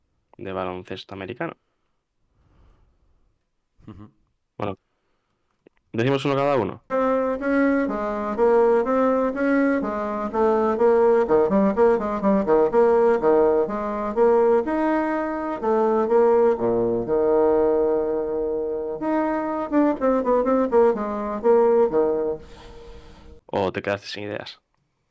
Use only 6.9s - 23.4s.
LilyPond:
\new Staff \with { instrumentName = "bassoon" } { \time 4/4 \tempo 4 = 124 c'4 cis'4 gis4 ais4 | c'4 cis'4 gis4 a4 | ais4 dis8 g8 ais8 gis8 g8 dis8 | ais4 dis4 gis4 ais4 |
dis'2 a4 ais4 | ais,4 dis2.~ | dis4 dis'4. d'8 c'8 b8 | c'8 ais8 gis4 ais4 dis4 | }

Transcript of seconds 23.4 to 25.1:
¿O te quedaste sin ideas?